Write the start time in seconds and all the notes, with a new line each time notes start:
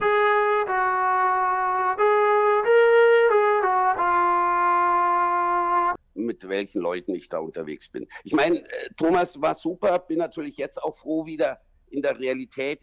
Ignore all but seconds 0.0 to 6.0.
0.00 G#4
0.67 F#4
1.98 G#4
2.64 A#4
3.30 G#4
3.62 F#4
3.97 F4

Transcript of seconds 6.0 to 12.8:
mit welchen Leuten ich da unterwegs bin. Ich meine, äh, Thomas war super, bin natürlich jetzt auch froh, wieder in der Realität,